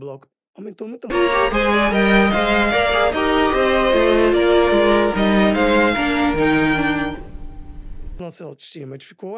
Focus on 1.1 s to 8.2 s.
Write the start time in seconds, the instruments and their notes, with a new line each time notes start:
1.10 cello A#3, viola F4, violin C#5 A#5
1.31 viola G4
1.51 cello G#3, viola G#4, violin C5 G#5
1.73 violin D5
1.90 cello G3, viola A#4, violin D#5 G5
2.31 cello G#3, viola C5, violin F5
2.71 cello A#3, viola A#4, violin D5
2.92 viola G#4
3.11 cello D#4, viola G4, violin A#4 D#5
3.53 cello C4, violin C5
3.91 cello A3, viola F4
4.32 cello A#3, violin A#4 D5
4.71 cello G#3
5.14 cello G3, viola D#4, violin D#5
5.54 cello G#3, violin C5 F5
5.93 cello A#3, viola D4, violin A#4
6.33 cello D#3, viola D#4, violin G5
6.75 viola D4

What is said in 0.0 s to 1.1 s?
bloco. Aumentou muito a